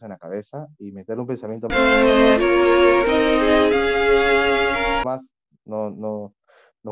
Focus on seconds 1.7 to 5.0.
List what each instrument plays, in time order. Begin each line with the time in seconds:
1.70 cello A3, viola C4, violin C5 F5
2.05 violin D#5
2.36 cello A#3, viola F4, violin A#4 C#5
3.05 cello C4, viola D#4, violin D#5
3.39 violin G#4
3.70 viola C#4, cello C#4, violin F5
4.73 violin A#4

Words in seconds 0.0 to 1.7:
en la cabeza y meterle un pensamiento